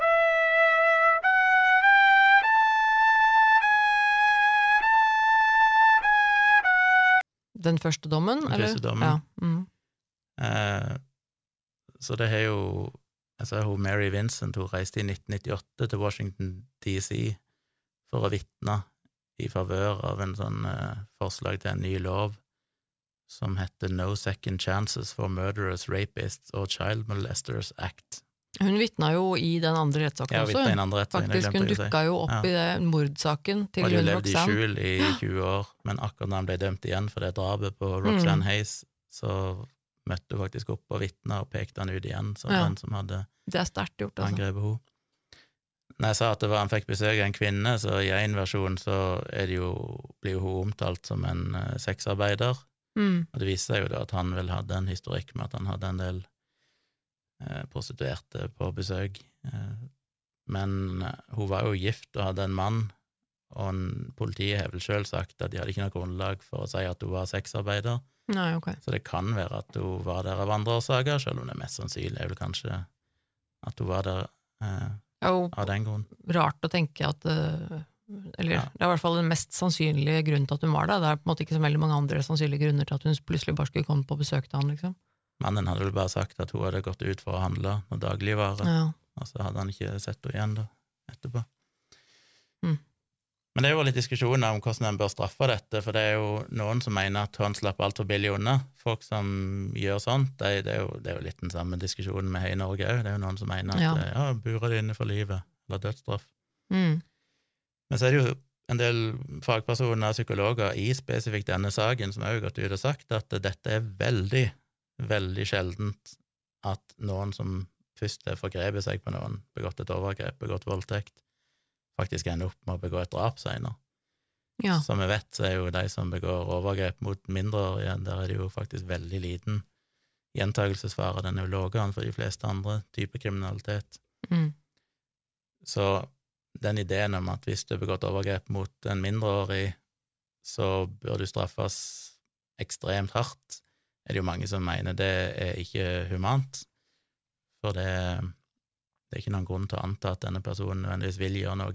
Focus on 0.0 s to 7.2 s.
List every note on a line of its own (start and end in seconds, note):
0.00 1.20 E5
1.22 1.82 F#5
1.82 2.42 G5
2.42 3.61 A5
3.61 4.81 G#5
4.82 6.02 A5
6.02 6.62 G#5
6.63 7.21 F#5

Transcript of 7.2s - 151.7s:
Den første dommen, Den eller? første dommen. Ja. Mm. Eh, så det har jo altså hun Mary Vincent hun reiste i 1998 til Washington DC for å vitne i favør av en sånn eh, forslag til en ny lov som heter No Second Chances for Murderers, Rapists or Child Molesters Act. Hun vitna jo i den andre rettssaken også. vitna i hun. andre rettssaken, Faktisk, hun dukka jo opp Ja. i det mordsaken til Roxanne. Hadde jo hun levd i skjul i 20 år, men akkurat da han ble dømt igjen for det drapet på Roxanne Mm. Hayes, så møtte hun faktisk opp og vitna og pekte han ut igjen som Ja. den som hadde Det er gjort, altså. angrepet henne. Når jeg sa at det var, han fikk besøk av en kvinne, så i én versjon så det jo, blir jo hun omtalt som en eh, sexarbeider, Mm. og det viser seg jo da at han vel hadde en historikk med at han hadde en del eh, prostituerte på besøk. Eh, men hun var jo gift og hadde en mann, og politiet har vel sjøl sagt at de hadde ikke noe grunnlag for å si at hun var sexarbeider, Nei, okay. så det kan være at hun var der av andre årsaker, selv om det mest sannsynlig er vel kanskje at hun var der eh, er jo av den grunn. rart å tenke at eh, Eller Ja. det er i hvert fall den mest sannsynlige grunnen til at hun var der. Det er på en måte ikke så veldig mange andre sannsynlige grunner til at hun plutselig bare skulle komme på besøk til han, liksom. Mannen hadde vel bare sagt at hun hadde gått ut for å handle noen dagligvarer, Ja. og så hadde han ikke sett henne igjen da, etterpå. Men det er jo litt diskusjoner om hvordan en bør straffe dette, for det er jo noen som mener at han slapp altfor billig unna. Folk som gjør sånt, det, det, er, jo, det er jo litt den samme diskusjonen vi har i Norge òg. Det er jo noen som mener at Ja. ja, bura burer det inne for livet, eller dødsstraff. Mm. Men så er det jo en del fagpersoner og psykologer i spesifikt denne saken som har jo gått ut og sagt at dette er veldig, veldig sjeldent at noen som først har forgrepet seg på noen, begått et overgrep, begått voldtekt, faktisk ender opp med å begå et drap senere. ja. Som vi vet, så er jo de som begår overgrep mot mindreårige, der er det jo faktisk veldig liten gjentakelsesfare. Den er jo lavere enn for de fleste andre typer kriminalitet. Mm. Så den ideen om at hvis du har begått overgrep mot en mindreårig, så bør du straffes ekstremt hardt, er det jo mange som mener det er ikke humant. For det, det er ikke noen grunn til å anta at denne personen nødvendigvis vil gjøre noe